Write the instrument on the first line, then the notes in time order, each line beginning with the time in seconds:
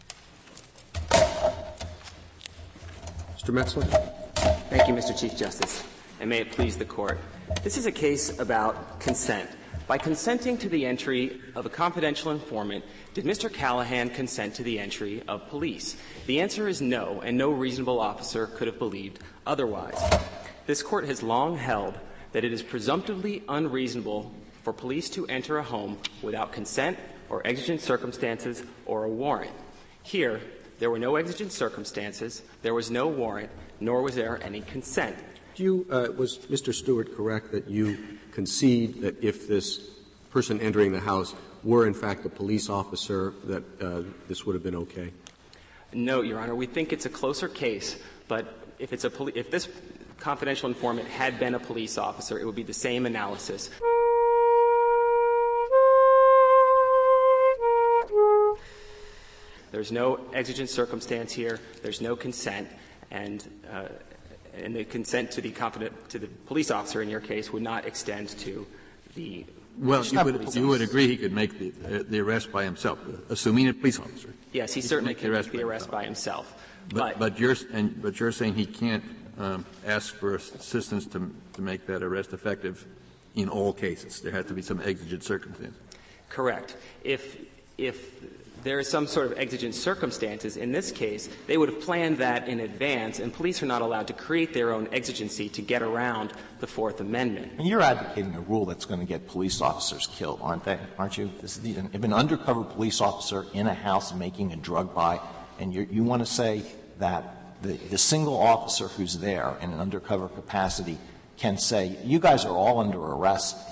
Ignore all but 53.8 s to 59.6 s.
saxophone
53.80 A#4
55.69 C5
57.56 A#4
58.09 G#4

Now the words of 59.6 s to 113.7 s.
There's no exigent circumstance here. There's no consent, and uh, and the consent to the to the police officer in your case would not extend to the. Well, you would, you would agree he could make the, uh, the arrest by himself, assuming a police officer. Yes, he, he certainly could make the arrest, by, himself. But, but, but, you're and, but you're saying he can't um, ask for assistance to to make that arrest effective in all cases. There has to be some exigent circumstance. Correct. If, if there is some sort of exigent circumstances, in this case, they would have planned that in advance, and police are not allowed to create their own exigency to get around the Fourth Amendment. And you're advocating a rule that's going to get police officers killed, aren't they? Aren't you? This is if an undercover police officer in a house making a drug buy, and you want to say that the, the single officer who's there in an undercover capacity can say, you guys are all under arrest.